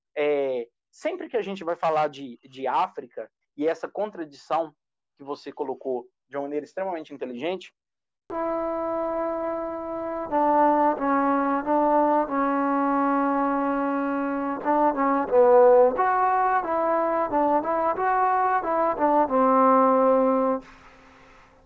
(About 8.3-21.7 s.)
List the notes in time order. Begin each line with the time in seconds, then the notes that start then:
8.30 E4
10.30 D4
10.97 C#4
11.64 D4
12.27 C#4
14.64 D4
14.94 C#4
15.28 B3
15.96 F#4
16.63 E4
17.30 D4
17.62 E4
17.96 F#4
18.63 E4
18.97 D4
19.28 C4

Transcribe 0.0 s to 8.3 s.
é, sempre que a gente vai falar de, de África e essa contradição que você colocou de uma maneira extremamente inteligente,